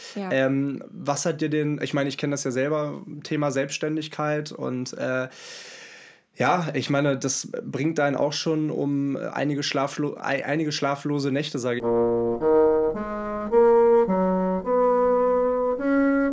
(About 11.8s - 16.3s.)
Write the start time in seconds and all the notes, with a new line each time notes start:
11.80 A#2
12.39 D#3
12.93 G#3
13.50 A#3
14.06 F#3
14.63 B3
15.77 C#4